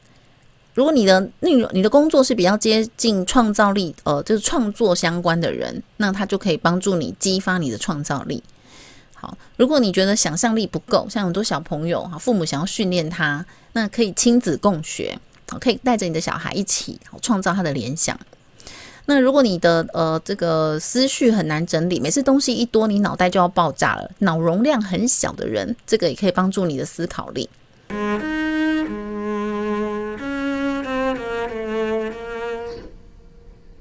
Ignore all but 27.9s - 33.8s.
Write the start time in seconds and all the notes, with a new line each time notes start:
27.90 G#3
28.20 D#4
28.87 G#3
30.19 C#4
30.84 C4
31.16 A#3
31.49 A3
32.11 A#3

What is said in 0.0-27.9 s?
如果你的内容、你的工作是比较接近创造力，呃，就是创作相关的人，那他就可以帮助你激发你的创造力。好，如果你觉得想象力不够，像很多小朋友哈，父母想要训练他，那可以亲子共学，可以带着你的小孩一起创造他的联想。那如果你的呃这个思绪很难整理，每次东西一多，你脑袋就要爆炸了，脑容量很小的人，这个也可以帮助你的思考力。